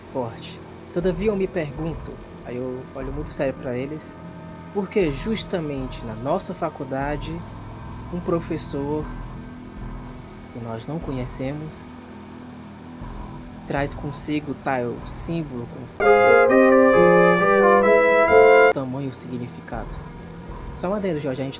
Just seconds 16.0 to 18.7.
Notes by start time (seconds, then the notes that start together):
16.00 G#3 G#4 C5 F5
16.26 A#3
16.48 C4 G4 D#5
16.70 D5
16.92 F3 G#4
17.39 G3 G4 B4
17.61 F4
17.82 G#3 E4 E5
18.27 A3 C5 F5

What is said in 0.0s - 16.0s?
forte. Todavia eu me pergunto, aí eu olho muito sério para eles, porque justamente na nossa faculdade um professor que nós não conhecemos traz consigo tal símbolo com